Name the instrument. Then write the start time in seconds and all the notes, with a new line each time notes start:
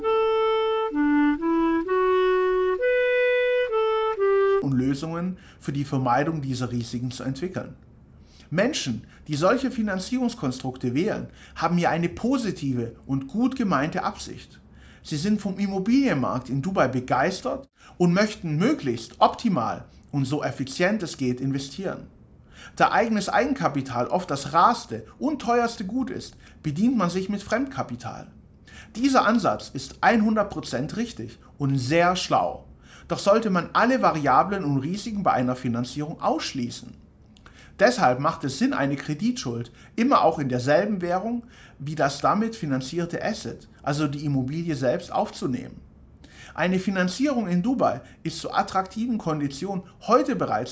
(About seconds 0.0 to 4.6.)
clarinet
0.00 A4
0.91 D4
1.37 E4
1.84 F#4
2.78 B4
3.69 A4
4.17 G4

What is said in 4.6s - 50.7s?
und Lösungen für die Vermeidung dieser Risiken zu entwickeln. Menschen, die solche Finanzierungskonstrukte wählen, haben hier eine positive und gut gemeinte Absicht. Sie sind vom Immobilienmarkt in Dubai begeistert und möchten möglichst optimal und so effizient es geht investieren. Da eigenes Eigenkapital oft das rarste und teuerste Gut ist, bedient man sich mit Fremdkapital. Dieser Ansatz ist 100% richtig und sehr schlau. Doch sollte man alle Variablen und Risiken bei einer Finanzierung ausschließen. Deshalb macht es Sinn, eine Kreditschuld immer auch in derselben Währung wie das damit finanzierte Asset, also die Immobilie selbst, aufzunehmen. Eine Finanzierung in Dubai ist zu attraktiven Konditionen heute bereits